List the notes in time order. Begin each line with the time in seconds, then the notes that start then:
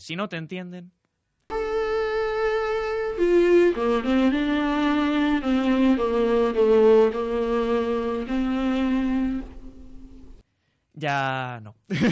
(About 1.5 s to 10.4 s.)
1.50 A4
3.17 F4
3.75 A#3
4.03 C4
4.31 D4
5.42 C4
5.97 A#3
6.54 A3
7.13 A#3
8.27 C4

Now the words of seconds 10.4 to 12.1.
ya no.